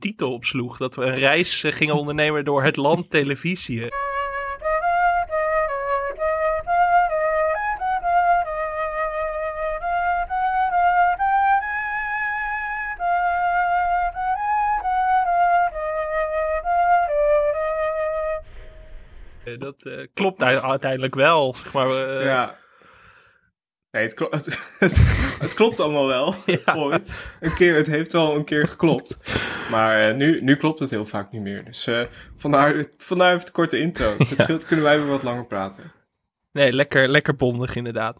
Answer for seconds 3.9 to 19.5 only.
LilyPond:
\new Staff \with { instrumentName = "flute" } { \time 4/4 \tempo 4 = 132 cis''4. dis''8 f''4 dis''4 | cis''4 dis''4 f''4 dis''4 | gis''8 fis''8 f''4 dis''2~ | dis''4 f''4 fis''4 f''4 |
g''4 gis''2. | f''2~ f''8 fis''8 gis''4 | fis''4 f''4 dis''2 | f''4 d''4 dis''2 | }